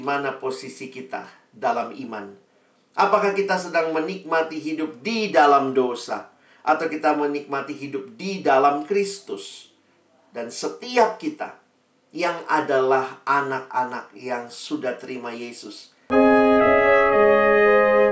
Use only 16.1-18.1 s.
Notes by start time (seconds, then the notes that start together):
16.10 C4 G#4 D#5 G#5
16.60 C#4 E5
16.84 C#5
17.10 G#3 D#5
17.63 C5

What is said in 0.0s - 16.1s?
mana posisi kita dalam iman. Apakah kita sedang menikmati hidup di dalam dosa? atau kita menikmati hidup di dalam Kristus. Dan setiap kita yang adalah anak-anak yang sudah terima Yesus.